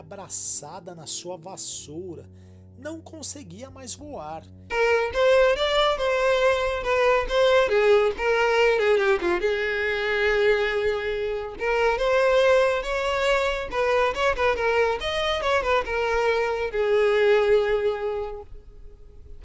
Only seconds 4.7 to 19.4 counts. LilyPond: \new Staff \with { instrumentName = "violin" } { \time 4/4 \tempo 4 = 140 ais'4 c''4 d''4 c''4~ | c''4 b'4 c''4 gis'4 | ais'4. gis'8 g'8 f'8 gis'4~ | gis'1 |
ais'4 c''2 cis''4~ | cis''4 b'4 cis''8 b'8 ais'4 | dis''4 cis''8 b'8 ais'2 | gis'1 | }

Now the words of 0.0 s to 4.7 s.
abraçada na sua vassoura, não conseguia mais voar,